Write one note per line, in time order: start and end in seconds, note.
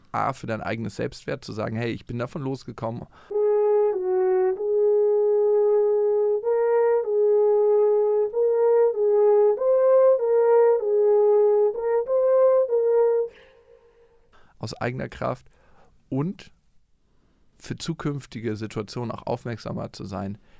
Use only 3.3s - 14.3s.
3.30 3.92 G#4
3.93 4.55 F#4
4.56 6.42 G#4
6.42 7.04 A#4
7.04 8.29 G#4
8.32 8.93 A#4
8.93 9.56 G#4
9.57 10.19 C5
10.19 10.79 A#4
10.79 11.73 G#4
11.74 12.05 A#4
12.06 12.68 C5
12.68 13.31 A#4